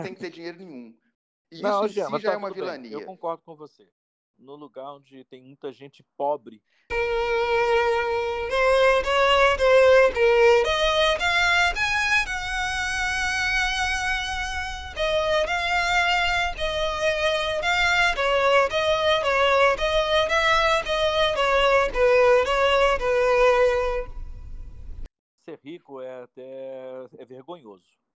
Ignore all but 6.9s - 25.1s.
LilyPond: \new Staff \with { instrumentName = "violin" } { \time 4/4 \tempo 4 = 112 ais'2. c''4 | cis''4 c''4 ais'4 dis''4 | f''4 gis''4 fis''2~ | fis''2. dis''4 |
f''2 dis''2 | f''4 cis''4 dis''4 cis''4 | dis''4 e''4 dis''4 cis''4 | b'4 cis''4 b'2 | }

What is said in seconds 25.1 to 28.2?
ser rico é até é vergonhoso.